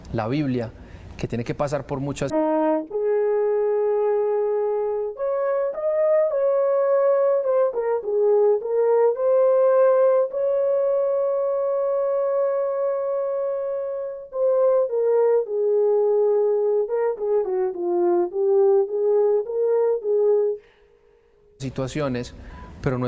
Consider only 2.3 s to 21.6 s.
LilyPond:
\new Staff \with { instrumentName = "horn" } { \time 4/4 \tempo 4 = 105 dis'4 gis'2.~ | gis'4 cis''4 dis''4 cis''4~ | cis''4 c''8 ais'8 gis'4 ais'4 | c''2 cis''2~ |
cis''1~ | cis''4 c''4 ais'4 gis'4~ | gis'4. ais'8 gis'8 fis'8 f'4 | g'4 gis'4 ais'4 gis'4 | }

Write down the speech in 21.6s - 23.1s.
situaciones, pero no